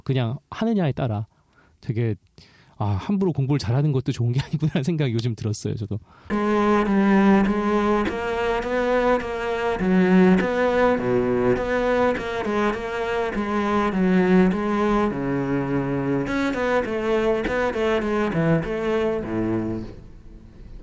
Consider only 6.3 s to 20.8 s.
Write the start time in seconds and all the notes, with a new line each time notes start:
6.30 G#3
6.86 G3
7.46 G#3
8.08 A#3
8.62 B3
9.20 A#3
9.79 F#3
10.40 B3
10.98 B2
11.56 B3
12.17 A#3
12.45 G#3
12.73 A#3
13.35 G#3
13.92 F#3
14.52 G#3
15.11 C#3
16.27 C#4
16.54 B3
16.85 A3
17.47 B3
17.73 A3
18.02 G#3
18.33 E3
18.64 A3
19.24 A2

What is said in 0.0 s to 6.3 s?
그냥 하느냐에 따라 되게 아, 함부로 공부를 잘하는 것도 좋은 게 아니구나 생각이 요즘 들었어요. 저도.